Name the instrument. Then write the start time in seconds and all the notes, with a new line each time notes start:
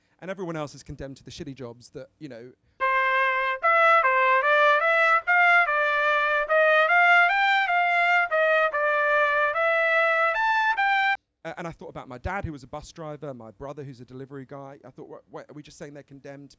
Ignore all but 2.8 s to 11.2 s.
trumpet
2.80 C5
3.62 E5
4.03 C5
4.42 D5
4.80 E5
5.27 F5
5.66 D5
6.48 D#5
6.88 F5
7.29 G5
7.67 F5
8.30 D#5
8.72 D5
9.53 E5
10.34 A5
10.76 G5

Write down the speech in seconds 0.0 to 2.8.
And everyone else is condemned to the shitty jobs that, you know.